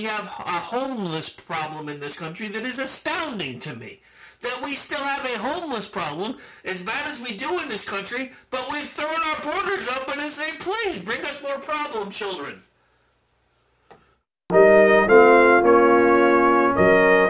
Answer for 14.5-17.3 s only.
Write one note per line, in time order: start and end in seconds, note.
14.50 15.06 G3
14.50 15.06 D#4
14.50 15.06 A#4
14.50 15.08 D#5
15.06 15.61 A3
15.06 15.61 C4
15.06 16.75 F4
15.06 15.64 F5
15.61 16.74 A#3
15.61 17.29 C#4
15.61 16.75 C#5
16.75 17.30 F#3
16.75 17.30 A#4
16.75 17.30 D#5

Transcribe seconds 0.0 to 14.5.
have a homeless problem in this country that is astounding to me. That we still have a homeless problem, as bad as we do in this country, but we've thrown our borders up and say, please bring us more problem, children.